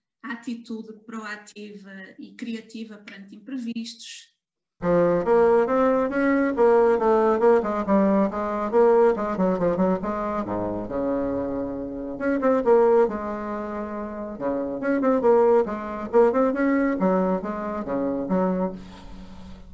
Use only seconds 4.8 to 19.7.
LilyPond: \new Staff \with { instrumentName = "bassoon" } { \time 4/4 \tempo 4 = 138 f4 ais4 c'4 cis'4 | ais4 a4 ais8 gis8 g4 | gis4 ais4 gis8 fis8 f8 fis8 | gis4 gis,4 cis2~ |
cis4 cis'8 c'8 ais4 gis4~ | gis2 cis4 cis'8 c'8 | ais4 gis4 ais8 c'8 cis'4 | fis4 gis4 cis4 fis4 | }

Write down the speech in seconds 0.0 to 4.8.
a atitude proativa e criativa perante imprevistos,